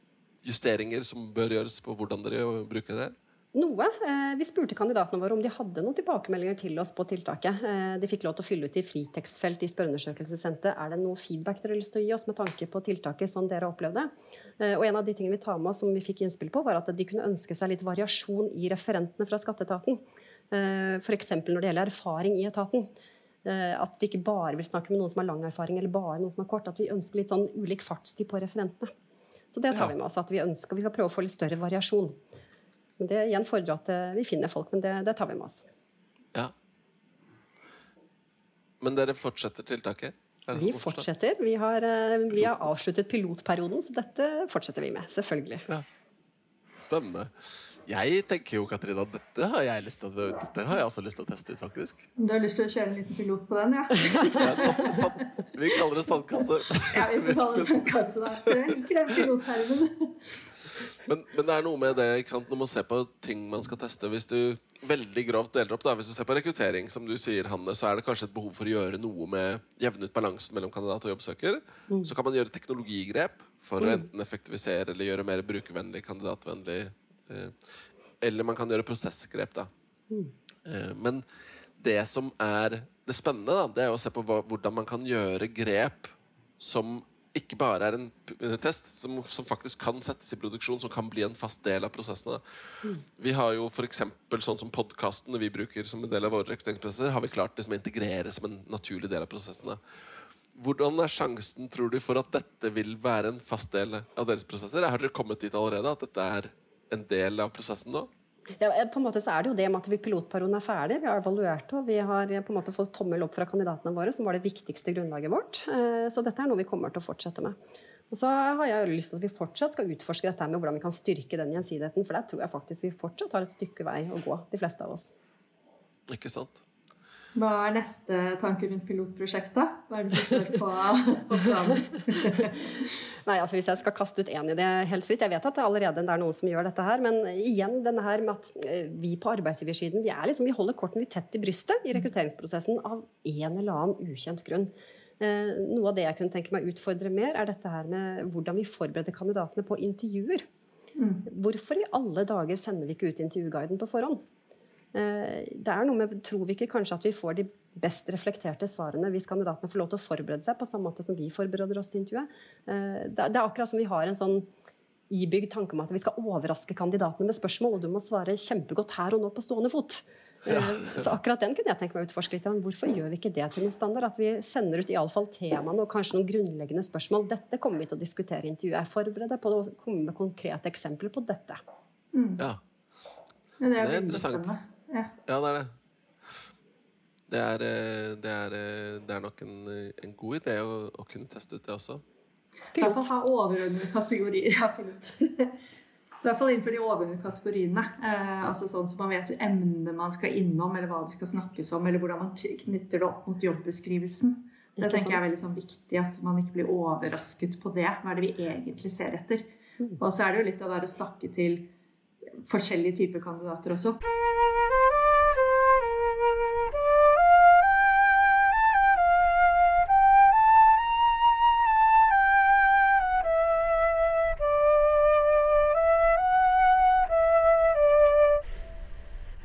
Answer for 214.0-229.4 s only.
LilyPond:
\new Staff \with { instrumentName = "flute" } { \time 4/4 \tempo 4 = 133 ais'4. c''8 d''4 c''4 | ais'2 d''4 f''4 | g''2 a''8 g''8 f''4~ | f''4 g''4 a''4 ais''4~ |
ais''4 a''4 g''2 | fis''8 e''2~ e''8 d''4~ | d''2 e''4 fis''4~ | fis''4 e''4. d''4. | }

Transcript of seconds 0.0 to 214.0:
justeringer som bør gjøres på hvordan dere bruker det? her? Noe. Eh, vi spurte kandidatene våre om de hadde noen tilbakemeldinger til oss på tiltaket. Eh, de fikk lov til å fylle ut i fritekstfelt i spørreundersøkelsessenteret. Er det noe feedback dere har lyst til å gi oss med tanke på tiltaket sånn dere opplevde? Eh, og en av de tingene vi tar med oss som vi fikk innspill på, var at de kunne ønske seg litt variasjon i referentene fra skatteetaten. F.eks. når det gjelder erfaring i etaten. At de ikke bare vil snakke med noen som har lang erfaring, eller bare noen som har kort. At vi ønsker litt sånn ulik fartstid på referentene. Så det tar vi med oss. At vi ønsker, vi skal prøve å få litt større variasjon. Men det igjen fordrer at eh, vi finner folk, men det, det tar vi med oss. Ja. Men dere fortsetter tiltaket? Vi fortsetter. Vi har, eh, vi har, avsluttet pilotperioden, så dette fortsetter vi med. Selvfølgelig. Ja. Spennende. Jeg tenker jo, Katrina, dette har jeg lyst til å, dette har jeg også lyst til å teste ut, faktisk. Du har lyst til å kjøre en liten pilot på den, ja? ja stand, stand, vi kaller det standkasse. ja, vi får kalle det standkasse, da. Så jeg liker den pilottermen. Men, men, det er noe med det ikke sant? når man ser på ting man skal teste. Hvis du veldig grovt deler opp da, Hvis du ser på rekruttering, som du sier, Hanne, så er det kanskje et behov for å gjøre noe med jevne ut balansen mellom kandidat og jobbsøker. Mm. Så kan man gjøre teknologigrep for å mm. enten effektivisere eller gjøre mer brukervennlig, kandidatvennlig. Eh, eller man kan gjøre prosessgrep. da. Mm. Eh, men det som er det spennende, da, det er å se på hvordan man kan gjøre grep som ikke bare er en, test som, som, faktisk kan settes i produksjon, som kan bli en fast del av prosessene. Vi har jo for eksempel, sånn som podkastene vi bruker som en del av våre rekrutteringsprosesser, har vi klart liksom, å integrere som en naturlig del av prosessene. Hvordan er sjansen tror du, for at dette vil være en fast del av deres prosesser? Har dere kommet dit allerede? At dette er en del av prosessen nå? Ja, eh, på en måte så er det jo det med at Pilotperioden er ferdig, vi har evaluert og vi har eh, på en måte fått tommel opp fra kandidatene våre, som var det viktigste grunnlaget vårt. Eh, så dette er noe vi kommer til å fortsette med. Og så har jeg lyst til at vi fortsatt skal utforske dette med hvordan vi kan styrke den gjensidigheten, for der tror jeg faktisk vi fortsatt har et stykke vei å gå, de fleste av oss. Ikke sant? Hva er neste tanke rundt pilotprosjektet? Hva er det som står på, på planen? Nei, altså Hvis jeg skal kaste ut én idé helt fritt Jeg vet at det allerede er noen som gjør dette her, men igjen denne her med at eh, vi på arbeidsgiversiden vi, er liksom, vi holder kortene litt tett i brystet i rekrutteringsprosessen av en eller annen ukjent grunn. Eh, noe av det jeg kunne tenke meg å utfordre mer, er dette her med hvordan vi forbereder kandidatene på intervjuer. Mm. Hvorfor i alle dager sender vi ikke ut intervjuguiden på forhånd? Eh, det er noe med, Tror vi ikke kanskje at vi får de best reflekterte svarene hvis kandidatene får lov til å forberede seg på samme måte som vi forbereder oss til intervjuet? Eh, det er akkurat som vi har en sånn ibygd tanke om at vi skal overraske kandidatene med spørsmål, og du må svare kjempegodt her og nå på stående fot. Ja. Eh, så akkurat den kunne jeg tenke meg å utforske litt. Hvorfor gjør vi ikke det til noen standard? At vi sender ut i alle fall temaene og kanskje noen grunnleggende spørsmål. Dette kommer vi til å diskutere i intervjuet. Forbered deg på å komme med konkrete eksempler på dette. Mm. Ja. ja. det er, det er interessant. Ja, ja det er det. Det er, eh, det er, eh, det er nok en, en, god idé å, å, kunne teste ut det også. I hvert fall ha overordnede kategorier. Ja. I hvert fall innenfor de overordnede kategoriene. Eh, altså sånn som Man vet emnet man skal innom, eller hva det skal snakkes om, eller hvordan man knytter det opp mot jobbeskrivelsen. Det tenker jeg er veldig sånn viktig, at man ikke blir overrasket på det. Hva er det vi egentlig ser etter? Mm. Og så er det jo litt av det å snakke til forskjellige typer kandidater også.